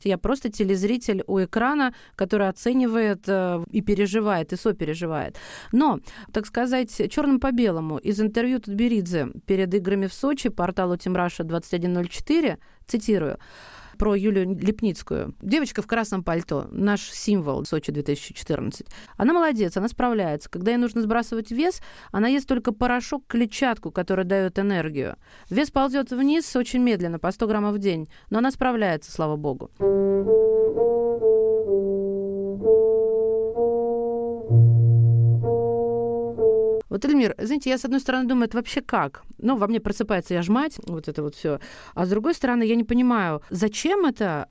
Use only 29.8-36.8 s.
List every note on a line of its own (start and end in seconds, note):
29.80 30.25 G3
30.25 30.72 A3
30.75 31.19 A#3
31.19 31.65 A3
31.65 32.59 G3
32.63 33.54 A3
33.54 34.48 A#3
34.49 35.42 A#2
35.42 36.36 A#3
36.37 36.81 A3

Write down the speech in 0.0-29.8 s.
Я просто телезритель у экрана, который оценивает э, и переживает, и сопереживает. Но, так сказать, черным по белому, из интервью Тутберидзе перед играми в Сочи порталу Тимраша 2104, цитирую, про Юлию Лепницкую. Девочка в красном пальто, наш символ Сочи 2014. Она молодец, она справляется. Когда ей нужно сбрасывать вес, она ест только порошок, клетчатку, которая дает энергию. Вес ползет вниз очень медленно, по 100 граммов в день, но она справляется, слава богу.